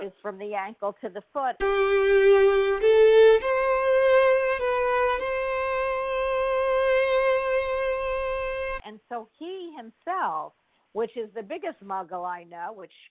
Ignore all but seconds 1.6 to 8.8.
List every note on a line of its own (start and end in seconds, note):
1.60 2.80 G4
2.81 3.41 A4
3.41 4.59 C5
4.59 5.19 B4
5.19 8.79 C5